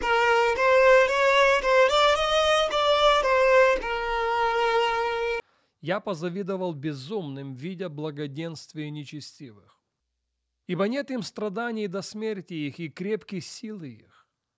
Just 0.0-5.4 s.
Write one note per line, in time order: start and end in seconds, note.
0.01 0.55 A#4
0.56 1.07 C5
1.07 1.61 C#5
1.62 1.88 C5
1.88 2.15 D5
2.15 2.69 D#5
2.71 3.22 D5
3.22 3.76 C5
3.81 5.40 A#4